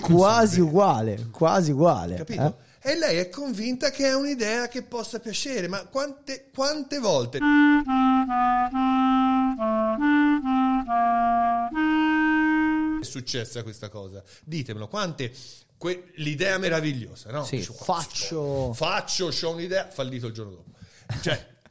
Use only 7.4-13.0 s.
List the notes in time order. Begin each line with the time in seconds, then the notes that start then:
7.40 D4
7.85 C4
8.26 B3
8.71 C4
9.56 A3
9.97 D4
10.41 C4
10.86 A#3
11.71 D#4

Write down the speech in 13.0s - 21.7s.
successa questa cosa? Ditemelo, quante... que- l'idea meravigliosa, no? Sì, faccio- Faccio, ho un'idea, fallito il giorno dopo. Cioè,